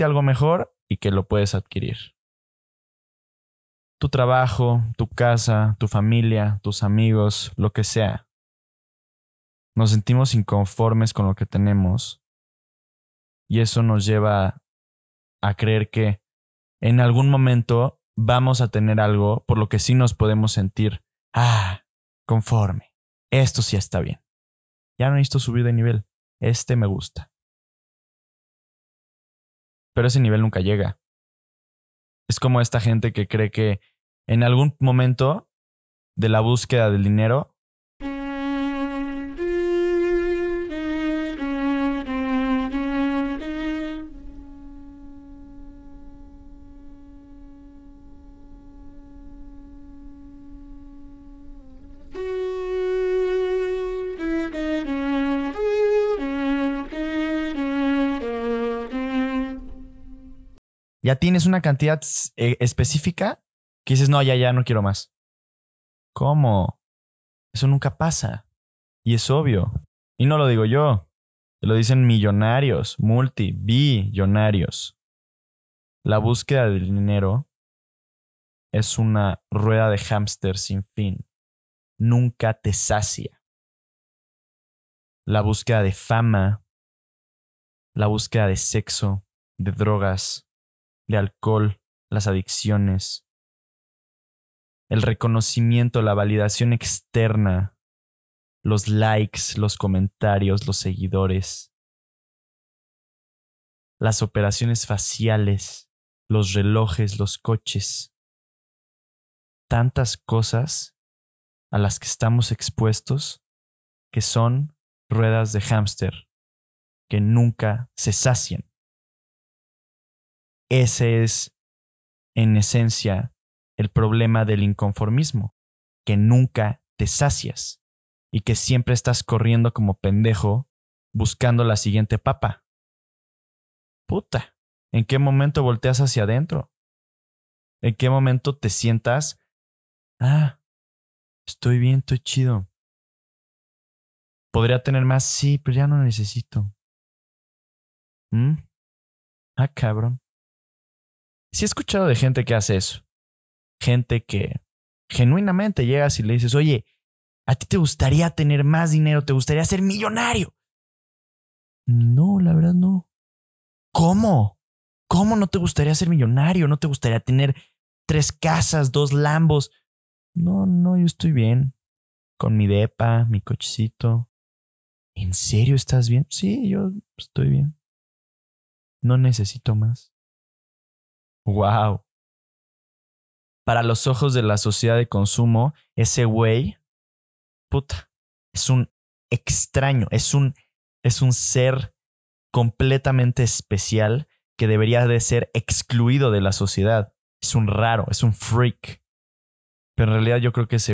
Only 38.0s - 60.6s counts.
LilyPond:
\new Staff \with { instrumentName = "viola" } { \time 4/4 \tempo 4 = 89 cis'2 f'2 | dis'4 cis'4 c'4 cis'4 | dis'4 cis'2.~ | cis'1~ |
cis'1~ | cis'4 fis'2. | e'8 dis'8 cis'4 gis'4 cis'4 | dis'4 cis'4 ais4 c'4 | }